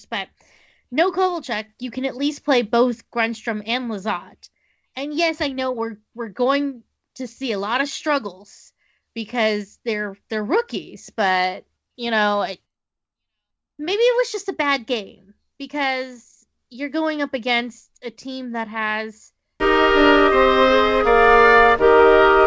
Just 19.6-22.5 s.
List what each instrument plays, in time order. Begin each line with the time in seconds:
19.60 bassoon D#4, clarinet G4, oboe A#4, flute D#5
19.94 bassoon D4
20.31 bassoon C4, oboe C5
20.68 clarinet G#4
21.04 bassoon A#3, oboe D5, flute F5
21.78 bassoon D#3, clarinet G4, oboe A#4, flute D#5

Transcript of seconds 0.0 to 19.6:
But no Kovalchuk, you can at least play both Grundstrom and Lizotte. And yes, I know we're we're going to see a lot of struggles because they're they're rookies, but you know, maybe it was just a bad game because you're going up against a team that has